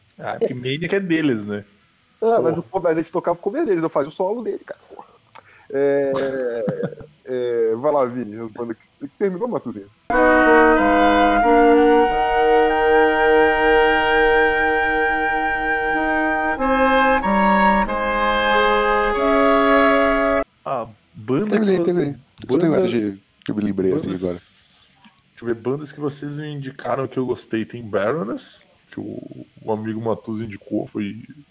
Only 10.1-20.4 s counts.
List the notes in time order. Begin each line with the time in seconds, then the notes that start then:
10.10 B3 D#4 F#4 D#5
10.44 A#3
10.75 G#3 B4 F5
11.41 A#3 D4 A#4
11.74 F#5
12.07 D#3 D#4
12.69 G5
15.93 D#4
16.56 C4 C5 G#5
17.21 G3 C#5 A#5
17.85 G#3 C5 G#5
18.50 G#4
19.13 C#4 C#5 E5